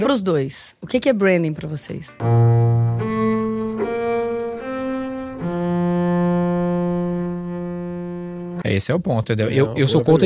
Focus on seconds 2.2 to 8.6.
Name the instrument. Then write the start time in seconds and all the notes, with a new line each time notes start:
double bass
2.20 A#2
2.99 A3
3.83 A#3
4.60 C4
5.41 F3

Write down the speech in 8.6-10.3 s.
Esse é o ponto, entendeu? Não, eu, eu sou contra pergunta.